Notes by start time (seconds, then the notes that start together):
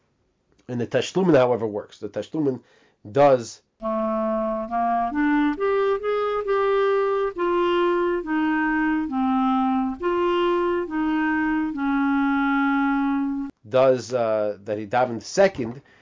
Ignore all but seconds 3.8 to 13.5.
3.80 A3
4.68 A#3
5.11 D4
5.57 G4
5.99 G#4
6.44 G4
7.35 F4
8.23 D#4
9.07 C4
10.00 F4
10.87 D#4
11.73 C#4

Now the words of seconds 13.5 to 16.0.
does uh, that he davened second